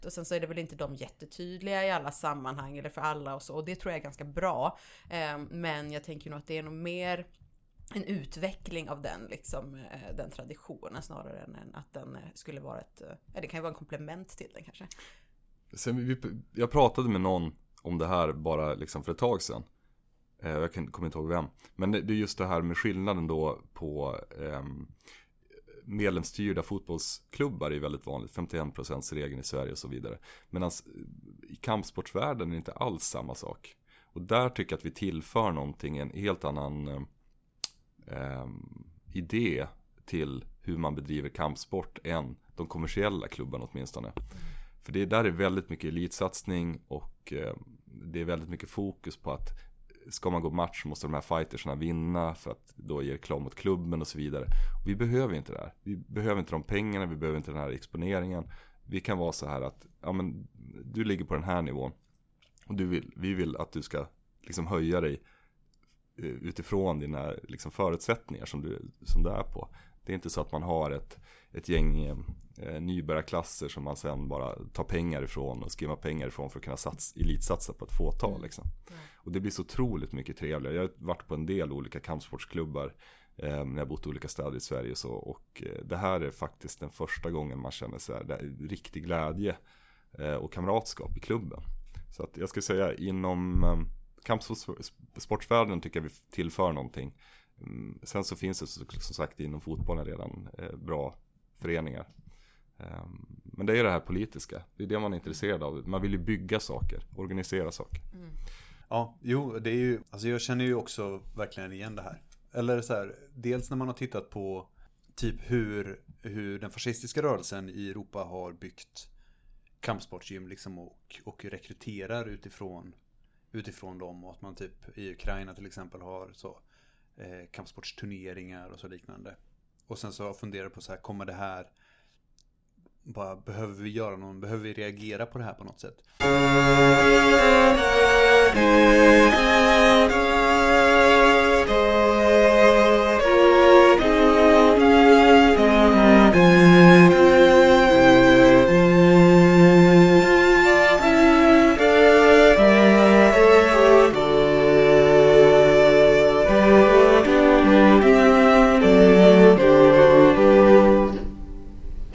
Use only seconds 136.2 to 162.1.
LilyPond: <<
  \new Staff \with { instrumentName = "violin" } { \time 4/4 \tempo 4 = 77 f''2 fis''4 gis''4~ | gis''4 f''2 dis''4~ | dis''4 cis''4 dis''4 f''4 | dis''4 gis''4 g''2 |
a''1 | f''4 e''2 d''4~ | d''2.~ d''8 b'8 | e''4 d''4 c''4 b'4 | }
  \new Staff \with { instrumentName = "violin" } { \time 4/4 cis''2. c''4 | dis''4 cis''2 c''4~ | c''4 ais'4 gis'2~ | gis'8 ais'8 c''2.~ |
c''2~ c''8 d''8 e''4 | d''2 cis''4 a'4~ | a'2 b'4 g'4~ | g'4 a'4 g'8 fis'8 g'4 | }
  \new Staff \with { instrumentName = "viola" } { \time 4/4 gis'2 ais'4 dis'4 | gis'1~ | gis'4 f'4 dis'4 cis'4 | c'4 f'2 e'4 |
f'2. e'4 | a'4 ais'4 a'8 g'8 fis'4~ | fis'2 g'4 d'4 | c'4. a8 d'2 | }
  \new Staff \with { instrumentName = "cello" } { \time 4/4 cis4 cis'8 c'8 ais4 gis4 | c'4 cis'2 gis4~ | gis4 ais4 c'4 cis'4 | gis8 g8 f4 c'4 c4 |
f2 f'4 cis'4 | d'4 g4 a4 d4~ | d2 g8 a8 b8 g8 | c'4 fis4 d4 g4 | }
>>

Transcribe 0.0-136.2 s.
Och sen så är det väl inte de jättetydliga i alla sammanhang eller för alla och så. Och det tror jag är ganska bra. Eh, men jag tänker nog att det är nog mer en utveckling av den, liksom, eh, den traditionen snarare än att den eh, skulle vara ett, eh, ja det kan ju vara en komplement till den kanske. Sen vi, jag pratade med någon om det här bara liksom för ett tag sedan. Jag kommer inte ihåg vem. Men det, är just det här med skillnaden då på ehm, medlemsstyrda fotbollsklubbar är väldigt vanligt. 51% regeln i Sverige och så vidare. Medan eh, i kampsportsvärlden är det inte alls samma sak. Och där tycker jag att vi tillför någonting, en helt annan eh, eh, idé till hur man bedriver kampsport än de kommersiella klubbarna åtminstone. För det där är väldigt mycket elitsatsning och eh, det är väldigt mycket fokus på att ska man gå match måste de här fightersarna vinna för att då ge reklam åt klubben och så vidare. Och vi behöver inte det här. Vi behöver inte de pengarna, vi behöver inte den här exponeringen. Vi kan vara så här att, ja men du ligger på den här nivån. Och du vill, vi vill att du ska liksom höja dig eh, utifrån dina liksom förutsättningar som du, som du är på. Det är inte så att man har ett, ett gäng eh, eh, nybörjarklasser som man sen bara tar pengar ifrån och skriver pengar ifrån för att kunna sats, elitsatsa på ett fåtal. Liksom. Och det blir så otroligt mycket trevligare. Jag har varit på en del olika kampsportsklubbar eh, när jag bott i olika städer i Sverige. Så, och eh, det här är faktiskt den första gången man känner så här, det är riktig glädje eh, och kamratskap i klubben. Så att jag skulle säga inom eh, kampsportsvärlden tycker jag vi tillför någonting. Mm, Sen så finns det som sagt inom fotbollen redan eh, bra föreningar. Ehm, Men det är det här politiska, det är det man är intresserad av. Man vill ju bygga saker, organisera saker. Ja, jo, det är ju, alltså jag känner ju också verkligen igen det här. Eller så här, dels när man har tittat på typ hur, hur den fascistiska rörelsen i Europa har byggt kampsportsgym liksom och, och rekryterar utifrån, utifrån dem och att man typ i Ukraina till exempel har så eh, kampsportsturneringar och så liknande. Och sen så funderat på så här, kommer det här bara, behöver vi göra någon, behöver vi reagera på det här på något sätt?